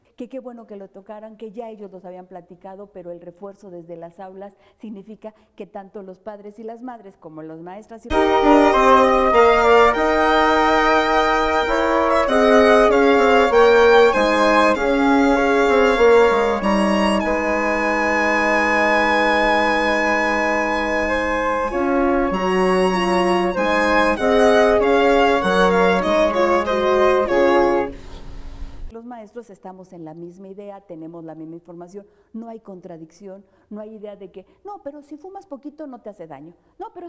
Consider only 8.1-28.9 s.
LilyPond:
<<
  \new Staff \with { instrumentName = "violin" } { \time 4/4 \tempo 4 = 97 dis''2 f''4 g''4~ | g''2~ g''8 e''16 fis''4 f''16~ | f''8. g''4 gis''4 f''4~ f''16~ | f''4.~ f''16 ais''4 gis''4~ gis''16~ |
gis''1~ | gis''2. ais''4~ | ais''4 gis''4 fis''4 f''4 | fis''8 f''8 dis''8 cis''8 dis''4 cis''4 | }
  \new Staff \with { instrumentName = "flute" } { \time 4/4 ais'4 c''8 dis''4 d''8 dis''4~ | dis''4.~ dis''16 cis''4 dis''4 cis''16~ | cis''4.~ cis''16 c''4 gis'4 cis''16~ | cis''2~ cis''8. b'4~ b'16~ |
b'1~ | b'4 c''4 cis''2~ | cis''4 c''4 dis''4 cis''4~ | cis''2 c''4 gis'4 | }
  \new Staff \with { instrumentName = "horn" } { \time 4/4 g'2 ais'2~ | ais'2~ ais'8. gis'4~ gis'16~ | gis'8. ais'4 dis'4 cis'4 gis'16~ | gis'8. ais'4 dis'2~ dis'16~ |
dis'1~ | dis'2 f'4 fis'4 | f'4 dis'4 gis'2 | ais'4 dis'8 f'8 fis'4 f'4 | }
  \new Staff \with { instrumentName = "bassoon" } { \time 4/4 dis'8 d'8 c'4 ais4 dis'4~ | dis'4.~ dis'16 e'4 c'4 cis'16~ | cis'16 c'8 ais4 gis4 cis'4~ cis'16~ | cis'16 c'8 ais8 gis8 g4 gis4~ gis16~ |
gis1~ | gis2 cis'4 fis4~ | fis4 gis4 c'4 cis'4 | fis4 gis2 cis4 | }
>>